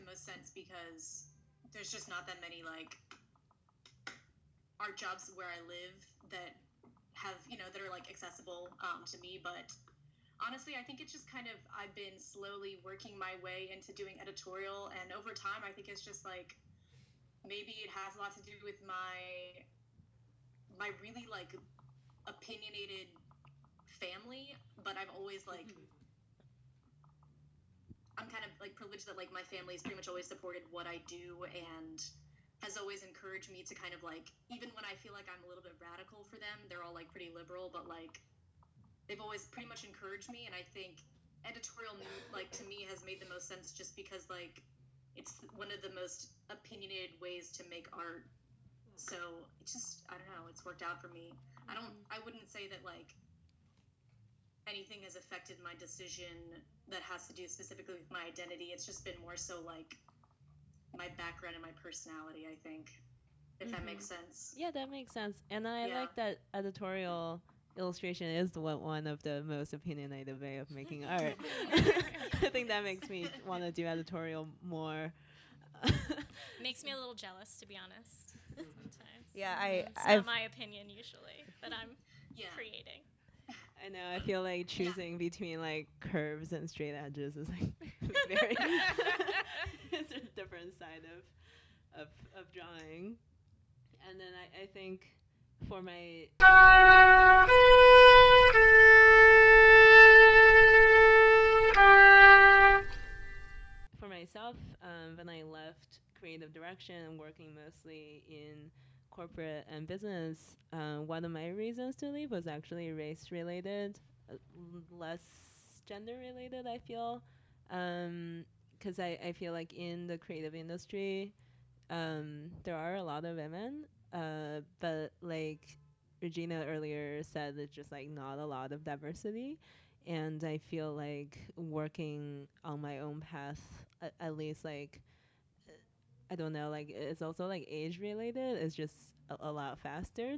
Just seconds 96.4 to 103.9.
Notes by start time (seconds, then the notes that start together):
96.40 F#4
97.47 B4
98.52 A4
101.75 G4